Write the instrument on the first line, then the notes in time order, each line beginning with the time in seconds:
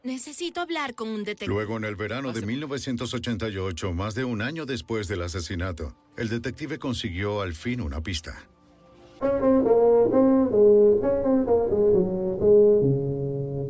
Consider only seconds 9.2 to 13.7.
tuba
9.21 C#4
9.41 C4
9.64 A#3
10.11 C4
10.51 G#3
11.01 C#4
11.23 C4
11.46 A#3
11.70 G#3
11.93 F#3
12.40 G#3
12.81 C#3